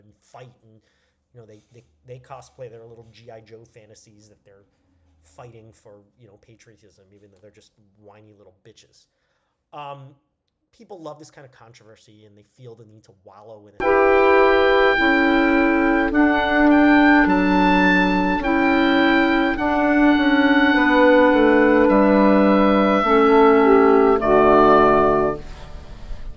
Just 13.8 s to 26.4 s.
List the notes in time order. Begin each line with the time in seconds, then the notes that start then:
13.80 E4 G4 B4 G5
14.94 C#4 E4 A4
16.11 D4 F#5
16.70 G5
17.26 F#3 A5
18.38 C#4 E4 G5
19.56 D4 F#5
20.17 C#4
20.73 B3 B4
21.32 A3
21.88 G3 E5
23.02 A3 C#4 A4
23.61 G4
24.17 D3 A3 F#4 D5